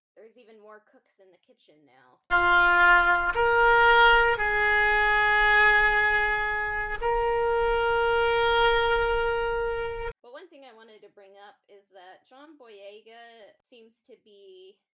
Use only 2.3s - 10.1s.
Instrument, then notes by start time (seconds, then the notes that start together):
oboe
2.30 F4
3.34 A#4
4.37 G#4
7.01 A#4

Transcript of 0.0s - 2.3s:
there's even more cooks in the kitchen now.